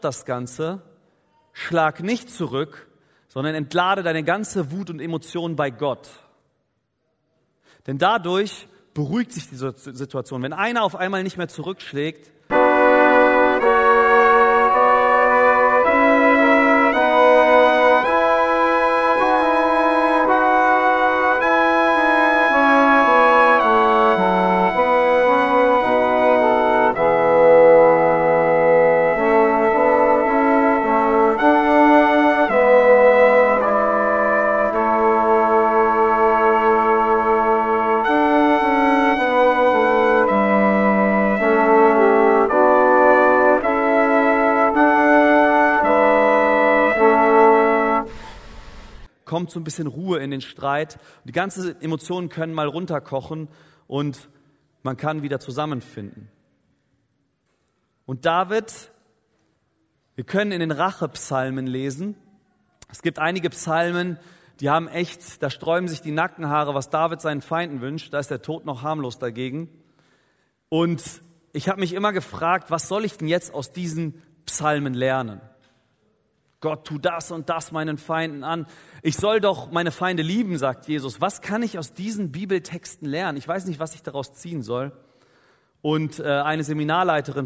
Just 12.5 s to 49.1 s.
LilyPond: <<
  \new Staff \with { instrumentName = "trumpet" } { \time 4/4 \tempo 4 = 54 b'4 cis''4 d''4 e''4 | fis''4 gis''2 fis''4 | gis''2 fis''2~ | fis''4 e''2.~ |
e''4 fis''4 e''4 d''4 | cis''2. fis''4~ | fis''4 e''2 d''4 | e''4 fis''4 e''2 | }
  \new Staff \with { instrumentName = "saxophone" } { \time 4/4 fis'4 cis''4. b'4 ais'8 | b'1~ | b'4 cis''4. a'8 b'4~ | b'8 a'8 gis'2 a'4~ |
a'2 b'2 | a'1 | b'2 a'8 g'8 fis'4 | a'2 b'4 a'4 | }
  \new Staff \with { instrumentName = "trombone" } { \time 4/4 d'4 fis'2 e'4 | dis'4 e'4 fis'16 e'8. fis'4 | e'2.~ e'8 cis'8 | dis'4 b2 cis'8 d'8 |
e'8 cis'8 d'4 b4 e'4~ | e'2. d'4~ | d'2 cis'4 d'4 | e'4 d'2 cis'4 | }
  \new Staff \with { instrumentName = "bassoon" } { \time 4/4 b4 ais4 b4 cis'4 | b4 e'4 dis'2 | e'8 dis'8 cis'8 b8 a8 fis8 b4 | b,4 e2 a8 b8 |
cis'8 a8 d'4 gis2 | a2. d'8 cis'8 | b8 a8 g4 a4 b4 | cis'4 d'4 gis4 a4 | }
>>